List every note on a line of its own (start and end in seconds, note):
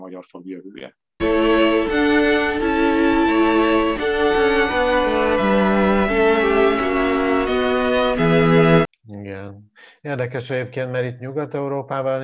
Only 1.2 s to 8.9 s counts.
1.20 1.86 A3
1.20 1.90 E4
1.20 3.28 A4
1.20 1.88 C#5
1.89 2.59 D4
1.89 2.61 D4
1.89 2.59 F#5
2.60 3.26 C#4
2.60 3.96 E4
2.60 3.98 A5
3.26 3.96 A3
3.26 3.98 C#5
3.96 6.06 D4
3.96 4.33 D4
3.96 4.68 A4
3.96 5.37 F#5
4.35 4.70 C#4
4.68 5.04 B3
4.68 6.07 B4
5.04 5.39 A3
5.37 6.08 G3
5.37 7.46 E5
6.07 6.78 A3
6.07 7.47 C#4
6.07 6.41 A4
6.41 6.76 G4
6.80 7.48 A#3
6.80 8.16 F#4
7.46 8.17 B3
7.46 8.85 B3
7.46 8.15 D#5
8.16 8.85 E3
8.16 8.85 G#4
8.16 8.85 E5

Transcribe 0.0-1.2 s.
magyar falu jövője.